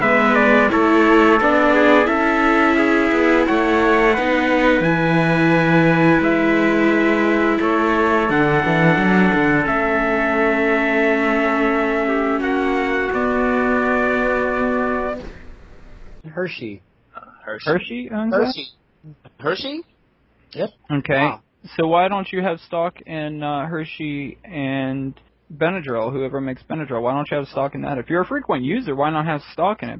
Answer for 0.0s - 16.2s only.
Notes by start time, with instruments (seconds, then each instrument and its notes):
0.00 cello G#3, viola B3, trumpet B4 E5
0.35 trumpet D5
0.69 cello A3, viola E4, trumpet A4 C#5
1.40 cello B3, viola D4, trumpet D5
1.74 trumpet G#4
2.04 cello C#4, viola E4, trumpet A4 E5
2.78 trumpet G#4
3.11 cello B3
3.46 cello A3, trumpet C#5 F#5
4.13 cello B3, viola D#4, trumpet B4
4.80 cello E3, viola E4, trumpet G#5
6.20 cello G#3, trumpet E5
7.59 cello A3, trumpet A4 C#5
8.29 cello D3, viola D4, trumpet F#5
8.65 cello E3
8.97 cello F#3
9.34 cello D3
9.63 cello A3, viola C#4, trumpet E5
12.08 trumpet G4
12.40 cello A#3, trumpet F#4 F#5
13.12 cello B3, viola B3, trumpet D5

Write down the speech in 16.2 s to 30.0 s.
Hershey. Uh, Hershey. Hershey owns Hershey. Hershey? that. Okay. Wow. So why don't you have stock in uh, Hershey and Benadryl? Whoever makes Benadryl, why don't you have stock in that? If you're a frequent user, why not have stock in it?